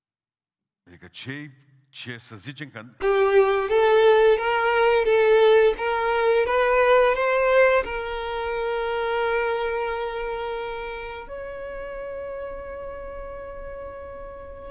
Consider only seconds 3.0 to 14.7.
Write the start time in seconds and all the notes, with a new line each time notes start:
3.01 G4
3.69 A4
4.37 A#4
5.05 A4
5.77 A#4
6.46 B4
7.14 C5
7.84 A#4
11.28 C#5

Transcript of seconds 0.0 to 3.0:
Adică cei, ce să zicem că